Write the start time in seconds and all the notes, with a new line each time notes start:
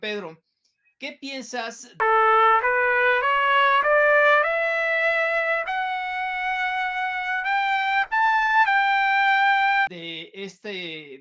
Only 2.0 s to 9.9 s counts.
2.00 A4
2.62 B4
3.21 C#5
3.82 D5
4.43 E5
5.66 F#5
7.44 G5
8.10 A5
8.66 G5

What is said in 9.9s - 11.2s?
de, este,